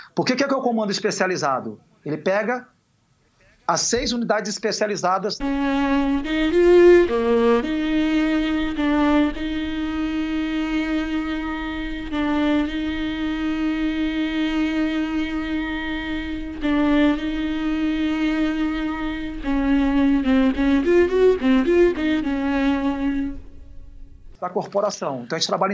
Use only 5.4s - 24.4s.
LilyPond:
\new Staff \with { instrumentName = "viola" } { \time 4/4 \tempo 4 = 107 cis'4. dis'8 f'4 ais4 | dis'2 d'4 dis'4~ | dis'1 | d'4 dis'2.~ |
dis'1 | d'4 dis'2.~ | dis'4 cis'4. c'8 cis'8 f'8 | fis'8 c'8 f'8 dis'8 cis'2 | }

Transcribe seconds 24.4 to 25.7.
da corporação. Então a gente trabalha